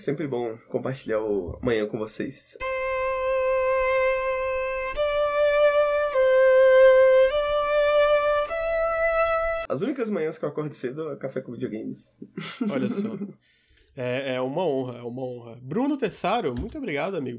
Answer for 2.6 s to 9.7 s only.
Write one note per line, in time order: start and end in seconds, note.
2.60 4.94 C5
4.95 6.13 D5
6.13 7.30 C5
7.30 8.48 D5
8.49 9.65 E5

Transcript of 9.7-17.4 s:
As únicas manhãs que eu acordo cedo é Café com Videogames. Olha só. É, é, uma honra, é uma honra. Bruno Tessaro, muito obrigado, amigo.